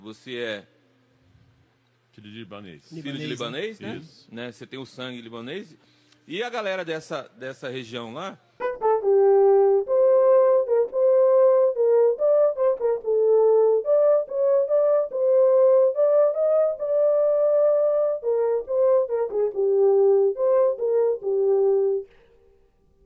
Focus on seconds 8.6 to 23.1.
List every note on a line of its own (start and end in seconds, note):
8.60 8.80 B4
8.81 9.02 A4
9.02 9.86 G4
9.86 10.67 C5
10.67 10.88 A#4
10.92 11.75 C5
11.75 12.17 A#4
12.18 12.56 D5
12.56 12.77 C5
12.79 13.00 A#4
13.04 13.84 A4
13.84 14.26 D5
14.28 14.67 C#5
14.67 15.09 D5
15.11 15.94 C5
15.94 16.34 D5
16.34 16.76 D#5
16.79 18.22 D5
18.22 18.64 A#4
18.67 19.08 C5
19.08 19.29 A#4
19.30 19.51 G#4
19.54 20.35 G4
20.35 20.77 C5
20.78 21.20 A#4
21.22 22.06 G4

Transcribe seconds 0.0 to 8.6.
Você é Filho de libanês. Li- filho de Libanês, libanês, né? Isso. né? Você tem o sangue libanês. E a galera dessa, dessa região lá,